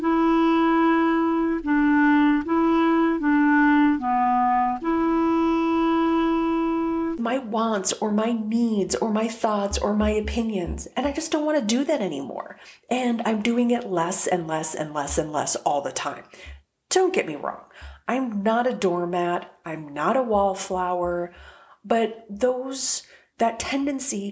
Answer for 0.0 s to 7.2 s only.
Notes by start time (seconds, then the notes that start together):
0.00 E4
1.63 D4
2.45 E4
3.19 D4
3.99 B3
4.81 E4